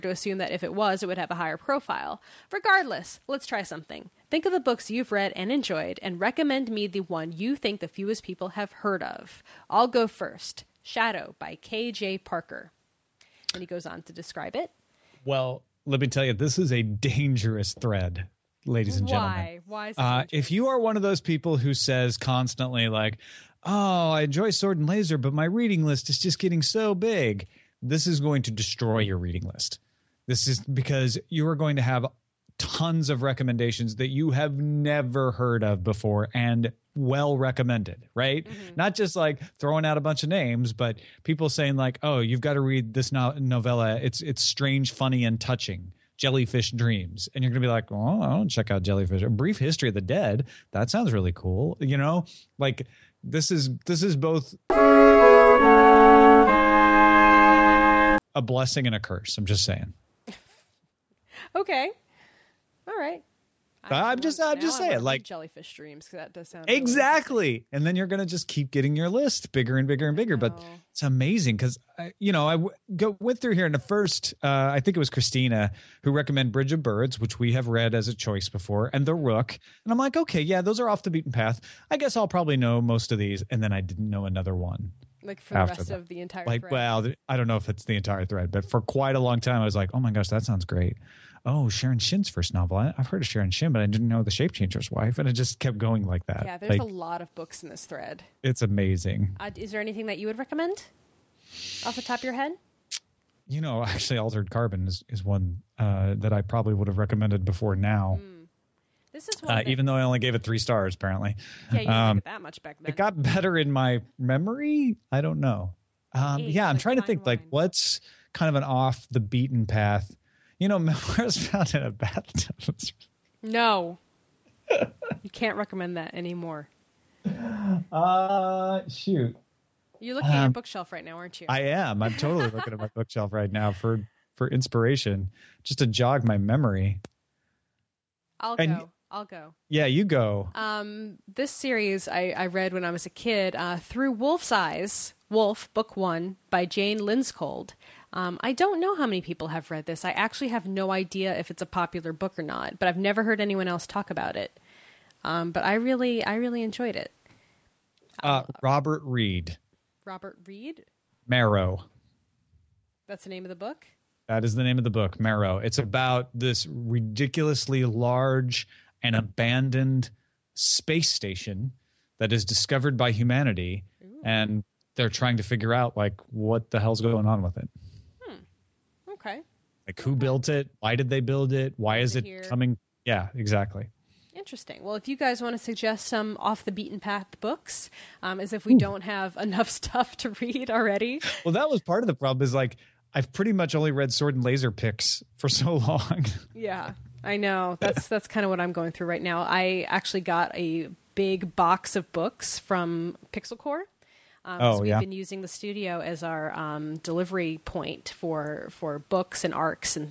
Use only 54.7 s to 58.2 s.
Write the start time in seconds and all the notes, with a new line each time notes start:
54.70 C#4 G#4 C#5 E5
55.18 B3
55.58 A3 C#4 F#5
56.46 G#3 D#4 C5 G#5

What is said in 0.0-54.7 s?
to assume that if it was, it would have a higher profile. Regardless, let's try something. Think of the books you've read and enjoyed, and recommend me the one you think the fewest people have heard of. I'll go first Shadow by K.J. Parker. And he goes on to describe it. Well, let me tell you, this is a dangerous thread, ladies and gentlemen. Why? Why Uh, if you are one of those people who says constantly, like, oh, I enjoy Sword and Laser, but my reading list is just getting so big, this is going to destroy your reading list. This is because you are going to have tons of recommendations that you have never heard of before and well recommended, right? Mm-hmm. Not just like throwing out a bunch of names, but people saying like, "Oh, you've got to read this no- novella. It's it's strange, funny, and touching." Jellyfish Dreams, and you're gonna be like, "Oh, I don't check out Jellyfish." A Brief History of the Dead. That sounds really cool. You know, like this is this is both